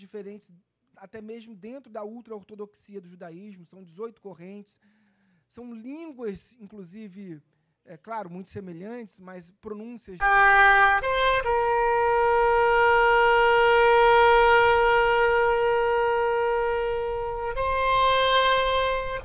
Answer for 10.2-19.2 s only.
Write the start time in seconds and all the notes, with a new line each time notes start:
10.20 G4
11.01 C5
11.44 A#4
17.55 C5